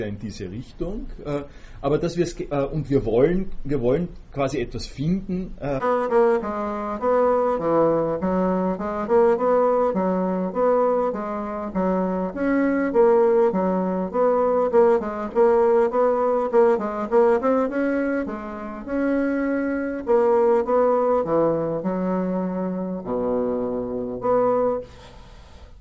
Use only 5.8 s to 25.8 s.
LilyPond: \new Staff \with { instrumentName = "bassoon" } { \time 4/4 \tempo 4 = 101 b8 ais8 gis4 b4 e4 | fis4 gis8 ais8 b4 fis4 | b4 gis4 fis4 cis'4 | ais4 fis4 b4 ais8 gis8 |
ais4 b4 ais8 gis8 ais8 c'8 | cis'4 gis4 cis'2 | ais4 b4 e4 fis4~ | fis4 b,2 b4 | }